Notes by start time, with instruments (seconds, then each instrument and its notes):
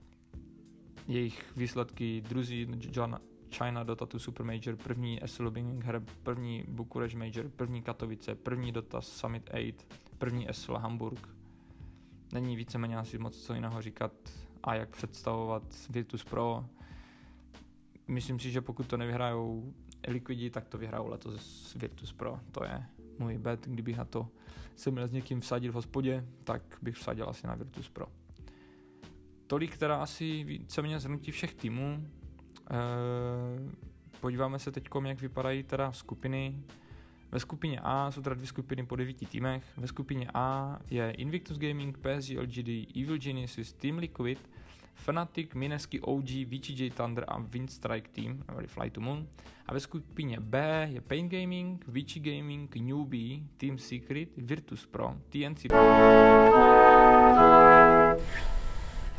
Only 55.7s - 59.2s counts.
55.70 bassoon A2, clarinet A3, oboe C#4, flute A4
56.50 bassoon B2, clarinet B3, oboe D#4
57.35 bassoon E3, oboe E4, flute G#4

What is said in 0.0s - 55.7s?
jejich výsledky druzí John China Dota 2 Super Major, první SL Her, první Bukureš Major, první Katovice, první Dota Summit 8, první SL Hamburg. Není víceméně asi moc co jiného říkat a jak představovat Virtus Pro. Myslím si, že pokud to nevyhrajou Liquidi, tak to vyhrajou letos Virtus Pro. To je můj bet, kdybych na to se měl s někým vsadit v hospodě, tak bych vsadil asi na Virtus Pro tolik teda asi víceméně zhrnutí všech týmů. E, podíváme se teď, jak vypadají teda skupiny. Ve skupině A jsou teda dvě skupiny po devíti týmech. Ve skupině A je Invictus Gaming, PSG LGD, Evil Geniuses, Team Liquid, Fnatic, Minesky OG, VGJ Thunder a Windstrike Team, neboli Fly to Moon. A ve skupině B je Pain Gaming, Vici Gaming, Newbie, Team Secret, Virtus Pro, TNC